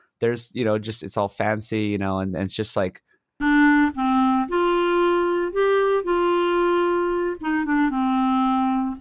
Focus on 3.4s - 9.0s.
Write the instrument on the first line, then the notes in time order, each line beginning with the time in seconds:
clarinet
3.40 D4
3.94 C4
4.48 F4
5.52 G4
6.03 F4
7.40 D#4
7.65 D4
7.89 C4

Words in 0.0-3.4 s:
there's, you know, just it's all fancy, you know, and, and it's just like